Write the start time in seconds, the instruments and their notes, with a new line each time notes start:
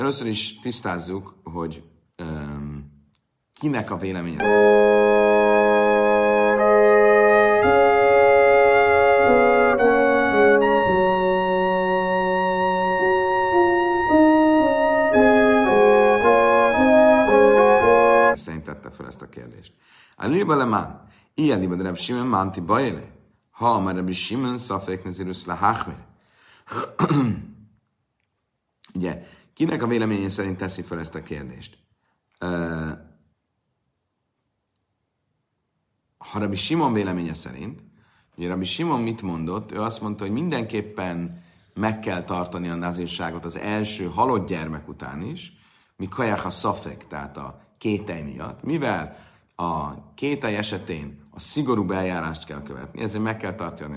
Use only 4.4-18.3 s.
4.40 tuba G#3, trombone D#4, horn C5, trumpet G#5
6.56 trombone G#4, trumpet D#5
7.62 tuba C#4, horn C#5, trumpet F5
9.27 tuba B3
9.77 tuba A#3, trombone C#4, trumpet F#5
10.31 tuba G#3
10.60 trumpet A#5
10.85 tuba F#3, trombone F#4
12.99 tuba F#4
13.52 tuba F4
14.07 tuba D#4, horn D#5
14.59 tuba C#4
15.11 tuba C4, trombone G#4, trumpet G#5
15.65 tuba G#3, trombone F#4, horn C5
16.21 tuba A#3, trombone F4, horn C#5
16.72 tuba C4, trombone D#4
16.78 horn D#5
17.25 tuba G#3, trombone C#4, horn C5
17.56 trombone F#4
17.80 tuba A#3, trombone F4, horn C#5